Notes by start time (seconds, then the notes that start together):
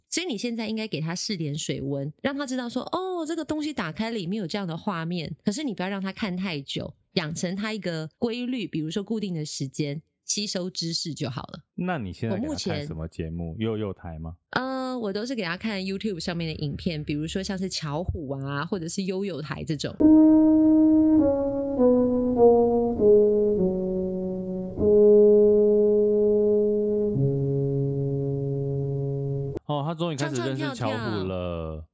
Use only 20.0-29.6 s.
20.00 D#4
21.18 C#4
21.77 B3
22.36 A#3
22.98 G#3
23.57 F#3
24.79 G#3
27.14 C#3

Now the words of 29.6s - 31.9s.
哦，他终于开始认识巧虎了。